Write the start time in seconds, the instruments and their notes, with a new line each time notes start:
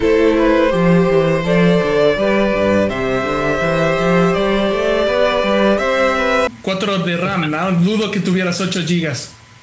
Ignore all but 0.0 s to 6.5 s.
0.00 cello A3, viola E4, violin A4 C5
0.38 violin B4
0.70 cello F3, viola G4, violin C5
1.09 cello E3
1.44 cello F3, viola A4, violin D5
1.82 cello D3
2.16 cello G3, viola G4, violin B4
2.54 cello G2
2.89 cello C3, violin C5 E5
3.23 cello D3
3.60 cello E3
3.99 cello F3
4.33 cello G3, violin D5
4.71 cello A3
5.06 cello B3, violin B4
5.42 cello G3
5.78 cello C4, violin C5 E5
6.17 violin B4